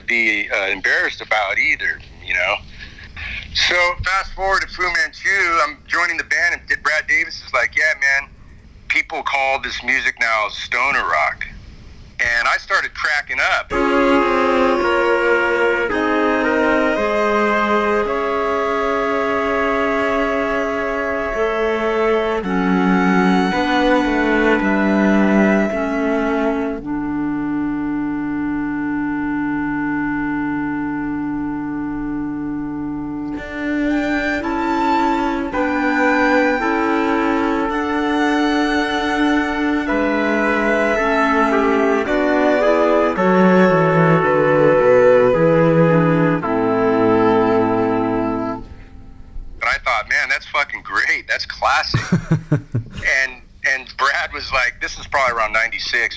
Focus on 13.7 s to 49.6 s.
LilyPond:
<<
  \new Staff \with { instrumentName = "violin" } { \time 4/4 \tempo 4 = 55 cis''2 dis''2 | e''1 | fis''2 e''2 | fis''1~ |
fis''2~ fis''8 g''8 a''4 | g''2 fis''2 | e''2 d''4 cis''4 | b'2 a'2 | }
  \new Staff \with { instrumentName = "trumpet" } { \time 4/4 gis'4 ais'4 gis'8 ais'8 c''4 | cis''1 | a'4 b'2 a'4~ | a'1~ |
a'1 | b'4 a'2. | b'4 a'8 g'8 fis'8 gis'8 a'4~ | a'4 gis'4 e'2 | }
  \new Staff \with { instrumentName = "clarinet" } { \time 4/4 f'2 dis'4 gis'4~ | gis'2. a'4 | cis'4 d'2 cis'4 | d'1~ |
d'2. e'4 | d'4 e'4 d'2~ | d'4 cis'4 d'8 e'8 fis'4~ | fis'4 e'8 d'8 c'2 | }
  \new Staff \with { instrumentName = "cello" } { \time 4/4 cis'8 c'8 ais4 c'4 gis4 | cis'2. a4 | fis4 b8 a8 g4 a4 | d1~ |
d2 d'4 cis'4 | b4 cis'4 d'2 | gis4 a4 b4 fis8 e8 | d8 b,8 e4 a,2 | }
>>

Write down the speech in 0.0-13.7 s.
be uh, embarrassed about either. You know. So fast forward to Fu Manchu, I'm joining the band, and Brad Davis is like, "Yeah, man." People call this music now stoner rock. And I started cracking up,